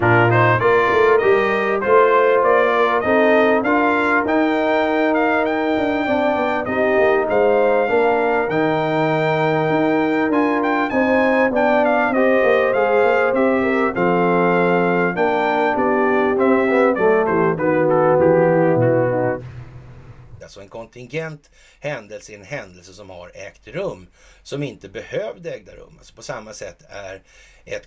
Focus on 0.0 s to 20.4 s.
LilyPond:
<<
  \new Staff \with { instrumentName = "trumpet" } { \time 4/4 \tempo 4 = 99 ais'8 c''8 d''4 dis''4 c''4 | d''4 dis''4 f''4 g''4~ | g''8 f''8 g''2 dis''4 | f''2 g''2~ |
g''4 gis''8 g''8 gis''4 g''8 f''8 | dis''4 f''4 e''4 f''4~ | f''4 g''4 d''4 e''4 | d''8 c''8 b'8 a'8 g'4 fis'4 | }
  \new Staff \with { instrumentName = "horn" } { \time 4/4 f'4 ais'2 c''4~ | c''8 ais'8 a'4 ais'2~ | ais'2 d''4 g'4 | c''4 ais'2.~ |
ais'2 c''4 d''4 | c''2~ c''8 ais'8 a'4~ | a'4 ais'4 g'2 | a'8 g'8 fis'4. e'4 dis'8 | }
  \new Staff \with { instrumentName = "trombone" } { \time 4/4 d'8 dis'8 f'4 g'4 f'4~ | f'4 dis'4 f'4 dis'4~ | dis'2 d'4 dis'4~ | dis'4 d'4 dis'2~ |
dis'4 f'4 dis'4 d'4 | g'4 gis'4 g'4 c'4~ | c'4 d'2 c'8 b8 | a4 b2. | }
  \new Staff \with { instrumentName = "tuba" } { \time 4/4 ais,4 ais8 a8 g4 a4 | ais4 c'4 d'4 dis'4~ | dis'4. d'8 c'8 b8 c'8 ais8 | gis4 ais4 dis2 |
dis'4 d'4 c'4 b4 | c'8 ais8 gis8 ais8 c'4 f4~ | f4 ais4 b4 c'4 | fis8 e8 dis4 e4 b,4 | }
>>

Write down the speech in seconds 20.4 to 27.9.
Alltså en kontingent händelse är en händelse som har ägt rum som inte behövde ägda rum. Alltså på samma sätt är ett